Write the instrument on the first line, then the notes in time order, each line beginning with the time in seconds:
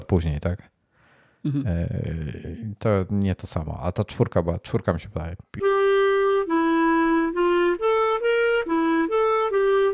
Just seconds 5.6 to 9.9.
clarinet
5.60 G4
6.46 E4
7.33 F4
7.79 A4
8.20 A#4
8.66 E4
9.08 A4
9.51 G4